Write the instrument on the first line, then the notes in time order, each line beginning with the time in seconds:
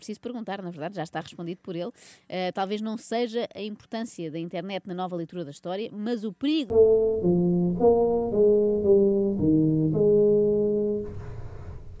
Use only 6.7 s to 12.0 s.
tuba
6.70 A3
7.22 F3
7.79 A#3
8.31 G#3
8.83 G3
9.38 D#3
9.93 G#3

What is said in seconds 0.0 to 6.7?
preciso perguntar, na verdade, já está respondido por ele. Uh, talvez não seja a importância da internet na nova leitura da história, mas o perigo